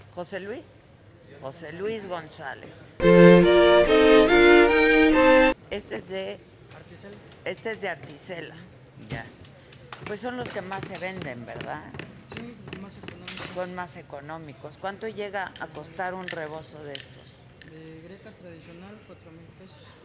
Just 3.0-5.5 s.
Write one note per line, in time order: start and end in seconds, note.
3.00 3.43 F3
3.00 3.84 F4
3.00 3.42 A4
3.00 3.42 C5
3.42 3.85 A#3
3.42 3.84 A#4
3.42 3.86 D5
3.86 4.28 C4
3.86 4.26 D#4
3.86 4.28 A4
3.86 4.28 D#5
4.26 4.70 D4
4.26 4.68 F4
4.26 5.12 A#4
4.26 4.68 F5
4.68 5.52 D#4
4.68 5.12 D#4
4.68 5.10 G5
5.12 5.52 C4
5.12 5.52 C5
5.12 5.52 A5